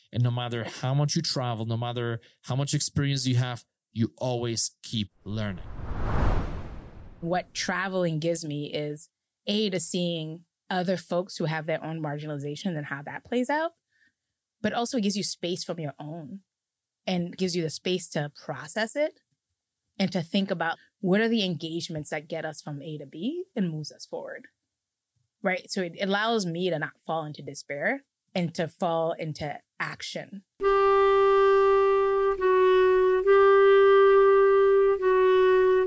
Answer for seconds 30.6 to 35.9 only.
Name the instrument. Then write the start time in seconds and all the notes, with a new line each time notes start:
clarinet
30.60 G4
32.37 F#4
33.23 G4
34.98 F#4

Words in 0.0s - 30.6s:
And no matter how much you travel, no matter how much experience you have, you always keep learning. What traveling gives me is A, to seeing other folks who have their own marginalization and how that plays out, but also it gives you space from your own and gives you the space to process it and to think about what are the engagements that get us from A to B and moves us forward right? So it allows me to not fall into despair and to fall into action.